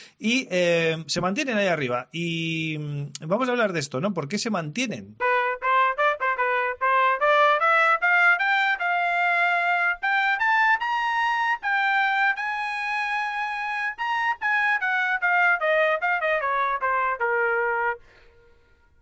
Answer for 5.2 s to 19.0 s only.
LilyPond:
\new Staff \with { instrumentName = "trumpet" } { \time 4/4 \tempo 4 = 150 b'4 c''4 d''8 c''8 b'4 | c''4 d''4 e''4 f''4 | g''4 f''2. | g''4 a''4 ais''2 |
g''2 gis''2~ | gis''2 ais''4 gis''4 | fis''4 f''4 dis''4 f''8 dis''8 | cis''4 c''4 ais'2 | }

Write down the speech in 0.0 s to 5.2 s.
Y eh, se mantienen ahí arriba. Y mm, vamos a hablar de esto, ¿no? ¿Por qué se mantienen?